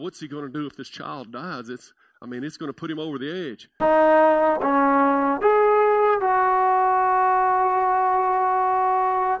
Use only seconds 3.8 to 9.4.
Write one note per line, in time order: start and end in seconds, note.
3.80 4.60 D#4
4.62 5.41 C#4
5.41 6.20 G#4
6.20 9.40 F#4